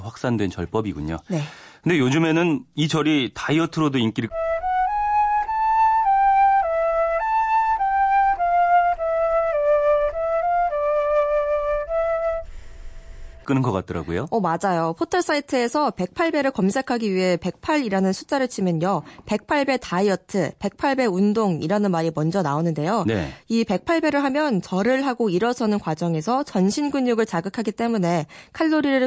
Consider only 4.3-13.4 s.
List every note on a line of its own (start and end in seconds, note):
4.30 4.59 E5
4.60 4.86 F#5
4.86 5.44 G#5
5.46 6.04 A5
6.04 6.62 G5
6.62 7.19 E5
7.19 7.77 A5
7.78 8.36 G5
8.37 8.95 F5
8.97 9.52 E5
9.52 10.10 D5
10.12 10.41 E5
10.41 10.70 F5
10.70 11.86 D5
11.86 12.44 E5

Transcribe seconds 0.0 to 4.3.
확산된 절법이군요. 네. 근데 요즘에는 이 절이 다이어트로도 인기를